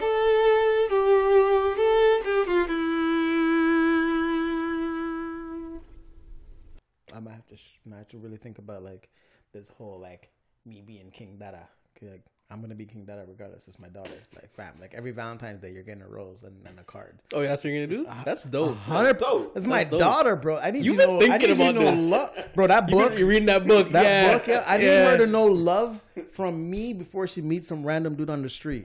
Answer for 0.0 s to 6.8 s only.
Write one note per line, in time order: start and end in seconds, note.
0.00 0.89 A4
0.89 1.76 G4
1.76 2.21 A4
2.24 2.46 G4
2.46 2.67 F4
2.67 5.79 E4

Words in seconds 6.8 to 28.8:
I might have to sh- might have to really think about like this whole like me being King Dada. Like, I'm gonna be King Dada regardless. It's my daughter. Like fam. Like every Valentine's Day, you're getting a rose and, and a card. Oh, yeah, that's what you're gonna do? That's dope. Hundred. dope. It's my dope. daughter, bro. I need You've been to know, I thinking need you about know this. lo- bro. That You book. You're reading that book. that yeah. book. Yeah, I need Yeah. her to know love from me before she meets some random dude on the street.